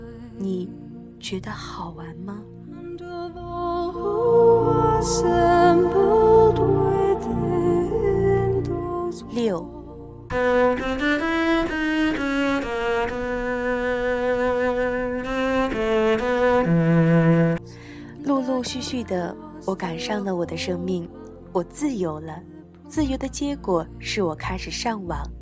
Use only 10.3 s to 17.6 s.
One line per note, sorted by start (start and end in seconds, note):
10.31 10.77 B3
10.79 10.99 C4
10.99 11.19 D4
11.19 11.65 E4
11.69 12.15 D#4
12.17 12.62 C#4
12.62 13.08 A#3
13.09 15.24 B3
15.24 15.70 C4
15.73 16.19 A3
16.19 16.65 B3
16.65 17.57 E3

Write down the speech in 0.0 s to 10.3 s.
你觉得好玩吗？六，